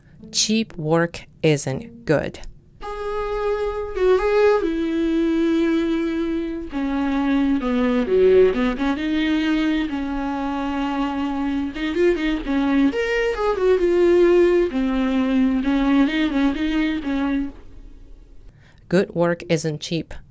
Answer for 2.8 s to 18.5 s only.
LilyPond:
\new Staff \with { instrumentName = "viola" } { \time 4/4 \tempo 4 = 131 gis'2~ gis'8 fis'8 gis'4 | e'1~ | e'8 cis'2 b4 fis8~ | fis8 b8 cis'8 dis'2 cis'8~ |
cis'2.~ cis'8 dis'8 | f'8 dis'8 cis'4 ais'4 gis'8 fis'8 | f'2 c'2 | cis'4 dis'8 cis'8 dis'4 cis'4 | }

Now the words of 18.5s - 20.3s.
Good work isn't cheap.